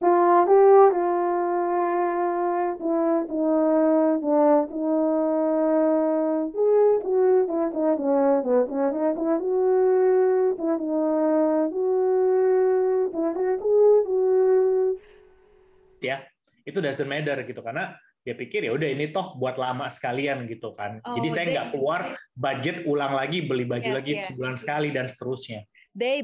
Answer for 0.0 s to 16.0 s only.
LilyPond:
\new Staff \with { instrumentName = "horn" } { \time 4/4 \tempo 4 = 128 f'4 g'4 f'2~ | f'2 e'4 dis'4~ | dis'4 d'4 dis'2~ | dis'2 gis'4 fis'4 |
e'8 dis'8 cis'4 b8 cis'8 dis'8 e'8 | fis'2~ fis'8 e'8 dis'4~ | dis'4 fis'2. | e'8 fis'8 gis'4 fis'2 | }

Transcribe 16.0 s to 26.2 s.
ya itu doesn't matter gitu. Karena dia pikir ya udah ini toh buat lama sekalian gitu kan oh, jadi saya nggak keluar budget ulang lagi beli baju yes, lagi yes. sebulan sekali dan seterusnya they